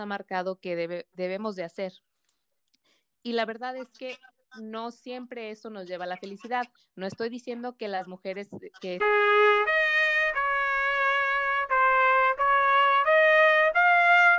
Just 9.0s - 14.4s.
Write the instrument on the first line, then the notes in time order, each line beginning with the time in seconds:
trumpet
9.00 G#4
9.66 D#5
10.34 C#5
11.69 C5
12.37 C#5
13.04 D#5
13.74 F5